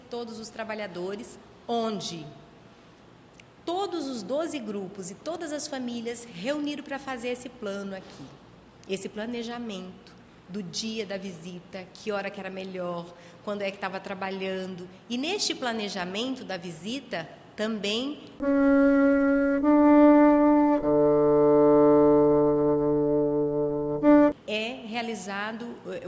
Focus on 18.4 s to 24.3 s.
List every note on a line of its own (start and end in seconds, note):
18.40 19.61 C#4
19.61 20.81 D4
20.81 23.99 D3
24.01 24.31 D4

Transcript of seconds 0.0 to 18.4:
e todos os trabalhadores, onde todos os 12 grupos e todas as famílias reuniram para fazer esse plano aqui, esse planejamento do dia da visita, que hora que era melhor, quando é que estava trabalhando. E neste planejamento da visita também